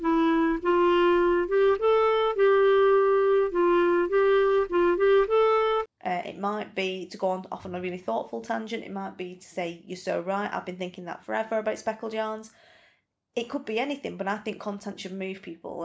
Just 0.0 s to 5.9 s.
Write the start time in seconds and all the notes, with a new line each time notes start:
0.00 E4
0.62 F4
1.48 G4
1.78 A4
2.35 G4
3.51 F4
4.08 G4
4.69 F4
4.97 G4
5.27 A4